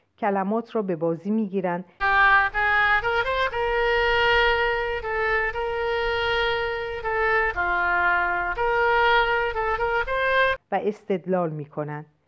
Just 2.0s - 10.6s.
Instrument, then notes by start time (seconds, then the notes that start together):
oboe
2.00 G4
2.53 G#4
3.02 A#4
3.24 C5
3.51 A#4
5.03 A4
5.53 A#4
7.03 A4
7.54 F4
8.56 A#4
9.54 A4
9.78 A#4
10.06 C5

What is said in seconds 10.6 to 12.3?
و استدلال می کنند